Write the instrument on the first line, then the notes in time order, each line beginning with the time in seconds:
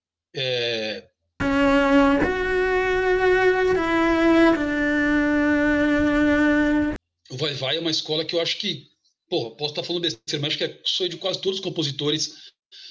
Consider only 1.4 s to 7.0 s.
cello
1.40 C#4
2.23 F#4
3.75 E4
4.55 D4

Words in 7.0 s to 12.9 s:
o Vai Vai é uma escola que eu acho que porra, posso estar falando besteira, mas acho que é sonho de quase todos os compositores